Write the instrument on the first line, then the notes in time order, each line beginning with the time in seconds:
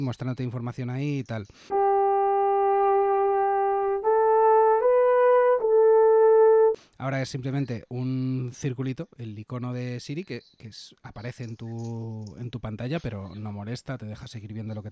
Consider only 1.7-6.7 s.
horn
1.70 G4
4.03 A4
4.81 B4
5.60 A4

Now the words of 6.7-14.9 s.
Ahora es simplemente un circulito, el icono de Siri, que, aparece en tu, en tu pantalla, pero no molesta, te deja seguir viendo lo que